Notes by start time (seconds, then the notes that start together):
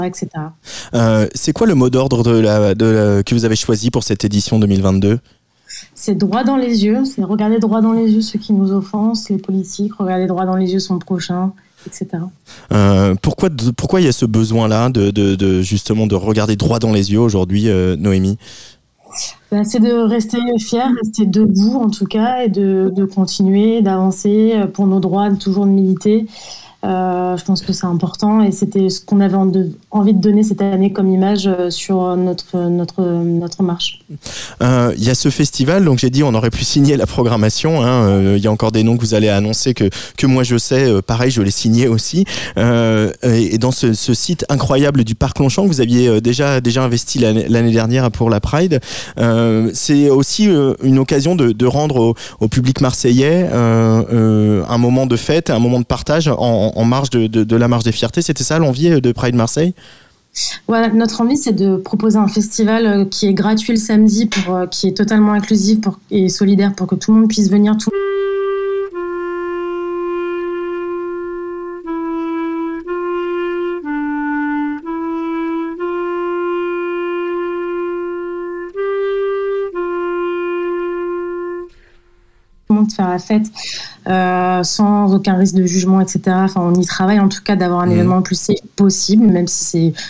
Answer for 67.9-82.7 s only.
67.90 G4
68.91 F4
71.83 E4
72.84 F4
73.81 D4
74.82 E4
75.76 F4
78.73 G4
79.71 F4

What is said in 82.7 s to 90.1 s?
le monde faire la fête sans aucun risque de jugement, etc. Enfin, on y travaille en tout cas d'avoir un mmh. événement le plus safe possible, même si c'est